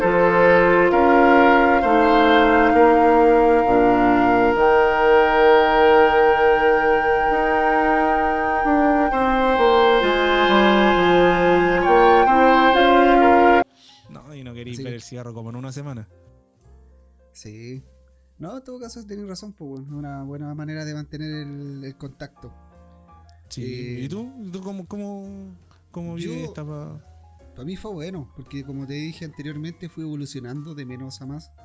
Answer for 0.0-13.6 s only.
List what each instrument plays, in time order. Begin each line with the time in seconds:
0.00 bassoon F3, clarinet F4, oboe A4, flute C5
0.90 bassoon C#4, oboe A#4, flute F5
1.81 bassoon A3, clarinet D#4, oboe C5
2.73 bassoon A#3, oboe A#4
3.64 bassoon A#2, clarinet D4
4.55 bassoon D#3, clarinet D#4, flute G5
7.30 bassoon D#4
8.64 bassoon D4
9.11 bassoon C4, oboe C5
9.57 bassoon A#3
10.00 bassoon G#3, clarinet F4, flute G#5
10.47 bassoon G3
10.95 bassoon F3
11.81 bassoon A#3, oboe C#5, flute G5
12.25 bassoon C4, clarinet E4, oboe C5
12.73 bassoon C#4, clarinet F4, flute F5
13.20 oboe A#4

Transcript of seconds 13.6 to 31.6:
No, y no queréis ver el cigarro como en una semana. Sí. No, en todo caso tenés razón, pues bueno, una buena manera de mantener el, el contacto. Sí. Eh, ¿Y tú? ¿Y tú cómo, cómo, cómo yo- vives esta pa- Para mí fue bueno, porque como te dije anteriormente, fui evolucionando de menos a más